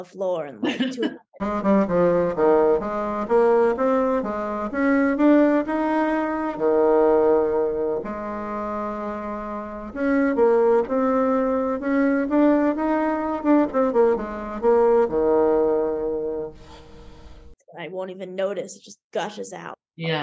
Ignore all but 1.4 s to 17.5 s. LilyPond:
\new Staff \with { instrumentName = "bassoon" } { \time 4/4 \tempo 4 = 127 gis8 g8 f4 dis4 gis4 | ais4 c'4 gis4 cis'4 | d'4 dis'2 dis4~ | dis2 gis2~ |
gis2 cis'4 ais4 | c'2 cis'4 d'4 | dis'4. d'8 c'8 ais8 gis4 | ais4 dis2. | }